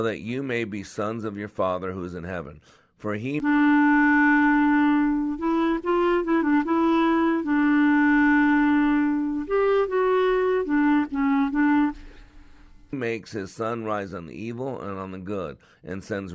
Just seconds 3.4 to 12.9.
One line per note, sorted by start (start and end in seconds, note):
3.40 5.38 D4
5.38 5.79 E4
5.83 6.24 F4
6.24 6.42 E4
6.42 6.63 D4
6.64 7.43 E4
7.43 9.46 D4
9.47 9.87 G4
9.88 10.65 F#4
10.65 11.05 D4
11.11 11.50 C#4
11.50 11.91 D4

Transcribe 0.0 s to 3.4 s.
that you may be sons of your Father who is in heaven. For he